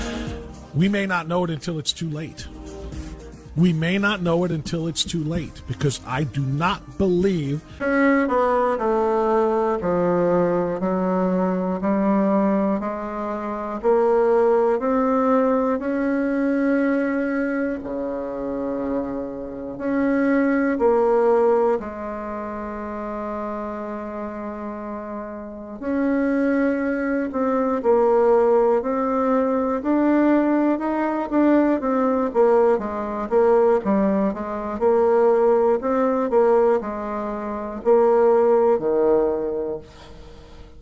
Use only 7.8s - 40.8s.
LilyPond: \new Staff \with { instrumentName = "bassoon" } { \time 4/4 \tempo 4 = 60 cis'8 b8 a4 f4 fis4 | g4 gis4 ais4 c'4 | cis'2 cis2 | cis'4 ais4 gis2~ |
gis2 cis'4. c'8 | ais4 c'4 d'4 dis'8 d'8 | c'8 ais8 gis8 ais8 g8 gis8 ais4 | c'8 ais8 gis4 ais4 dis4 | }